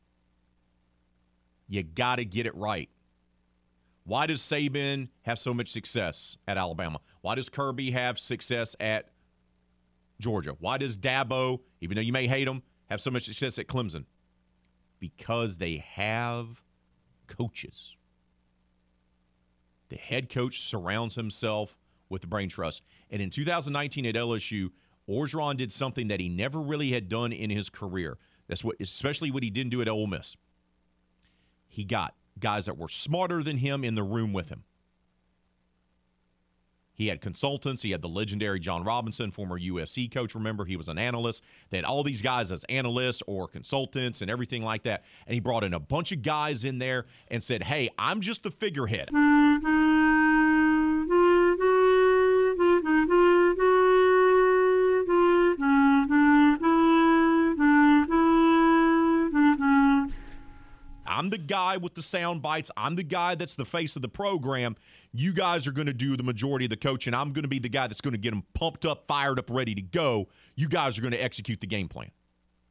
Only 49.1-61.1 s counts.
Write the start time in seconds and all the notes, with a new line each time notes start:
49.10 D4
49.60 D#4
51.07 F4
51.57 F#4
52.56 F4
52.81 D#4
53.06 F4
53.55 F#4
55.05 F4
55.57 C#4
56.07 D4
56.59 E4
57.55 D4
58.07 E4
59.30 D4
59.56 C#4